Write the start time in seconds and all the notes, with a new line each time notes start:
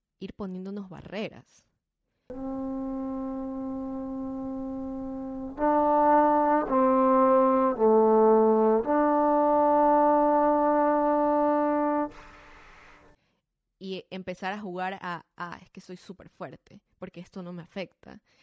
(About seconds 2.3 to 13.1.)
2.30 C4
5.57 D4
6.68 C4
7.75 A3
8.84 D4